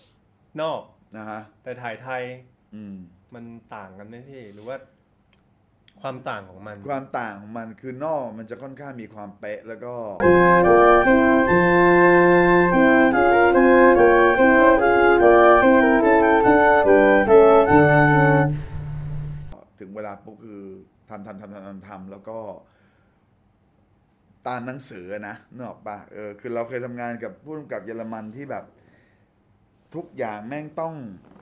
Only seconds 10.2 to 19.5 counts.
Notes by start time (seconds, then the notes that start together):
10.20 F3 F4 C5 G#5
10.63 A#3 D5 G5
11.04 C4 E4 C5
11.46 F3 F4 A5
12.70 C4 E4 G5
13.11 C#4 F4 G#4 F5
13.31 A#4
13.53 C4 C5 G#5
13.94 A#3 C#5 G5
14.36 C4 E4 C5
14.58 C#4
14.77 F4 G#4 F5
15.19 A#3 D5 G5
15.61 C4 E4 C5
15.81 A#4
16.02 C#4 A4 A5
16.21 G5
16.42 D4 F#5
16.84 G3 B4 G5
17.26 A3 C#4 A4 E5
17.65 D3 D4 F#5
18.09 C#4